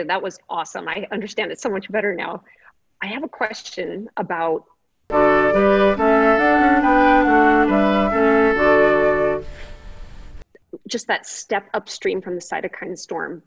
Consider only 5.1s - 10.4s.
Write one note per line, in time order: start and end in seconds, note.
5.10 5.53 D3
5.10 5.51 F#4
5.10 5.54 A4
5.10 5.96 D5
5.51 5.96 G3
5.51 5.94 G4
5.51 5.97 B4
5.94 6.37 A3
5.94 6.38 C#4
5.94 6.81 A4
5.94 6.38 E5
6.37 6.59 D4
6.37 8.10 D4
6.37 6.81 F#5
6.59 6.81 C#4
6.81 7.25 B3
6.81 7.24 B4
6.81 7.22 G5
7.22 7.68 A3
7.22 7.66 F#4
7.22 7.65 F#5
7.66 8.11 G3
7.66 8.10 B4
7.66 8.56 E5
8.10 8.53 A3
8.10 8.54 C#4
8.10 9.40 A4
8.53 9.40 D3
8.53 9.41 F#4
8.53 9.42 D5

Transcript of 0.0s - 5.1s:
That was awesome. I understand it so much better now. I have a question about